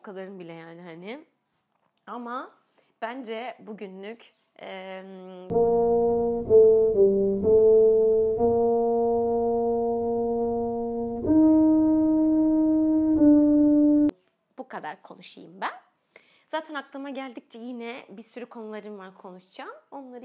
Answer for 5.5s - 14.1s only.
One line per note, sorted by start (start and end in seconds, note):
5.50 6.45 A#3
6.47 6.94 A3
6.94 7.41 G3
7.42 8.37 A3
8.37 11.23 A#3
11.25 13.16 D#4
13.17 14.09 D4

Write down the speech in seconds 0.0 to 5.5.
kadarın bile yani hani. Ama bence bugünlük e,